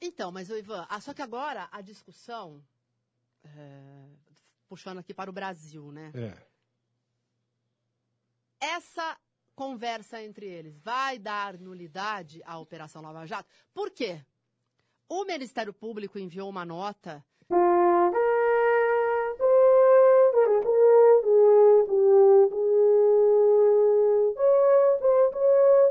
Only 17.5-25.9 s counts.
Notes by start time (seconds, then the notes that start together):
17.50 F4
18.12 A#4
19.39 C5
20.33 A#4
20.46 G#4
20.64 A#4
21.22 G#4
21.88 G4
22.51 G#4
24.36 C#5
25.00 C5
25.32 C#5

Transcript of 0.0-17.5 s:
Então, mas, Ivan, ah, só que agora a discussão, é, puxando aqui para o Brasil, né? É. Essa conversa entre eles vai dar nulidade à Operação Lava Jato? Por quê? O Ministério Público enviou uma nota